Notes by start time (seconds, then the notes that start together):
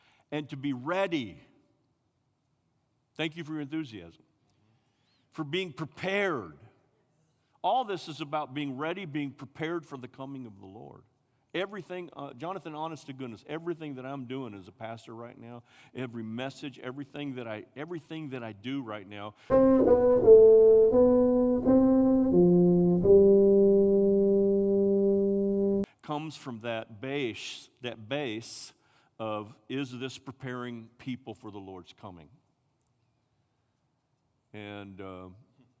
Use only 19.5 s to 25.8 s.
19.50 C4
19.86 B3
20.23 A3
20.91 B3
21.65 C4
22.32 F3
23.03 G3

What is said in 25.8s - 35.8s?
comes from that base, that base of is this preparing people for the Lord's coming? And, uh,